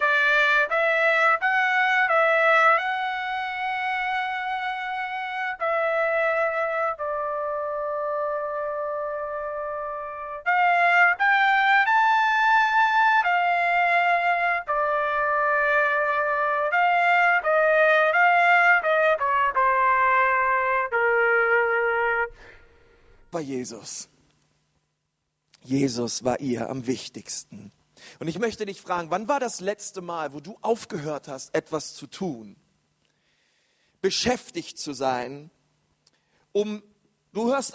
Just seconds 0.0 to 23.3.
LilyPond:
\new Staff \with { instrumentName = "trumpet" } { \time 4/4 \tempo 4 = 86 d''4 e''4 fis''4 e''4 | fis''1 | e''2 d''2~ | d''2. f''4 |
g''4 a''2 f''4~ | f''4 d''2. | f''4 dis''4 f''4 dis''8 cis''8 | c''2 ais'2 | }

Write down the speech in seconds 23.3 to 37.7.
war Jesus. Jesus war ihr am wichtigsten. Und ich möchte dich fragen, wann war das letzte Mal, wo du aufgehört hast, etwas zu tun, beschäftigt zu sein, um, du hörst